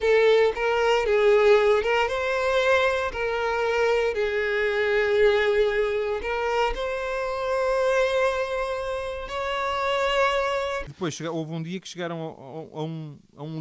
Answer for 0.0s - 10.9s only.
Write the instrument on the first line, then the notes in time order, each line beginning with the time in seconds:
violin
0.00 A4
0.55 A#4
1.06 G#4
1.82 A#4
2.08 C5
3.12 A#4
4.14 G#4
6.22 A#4
6.74 C5
9.28 C#5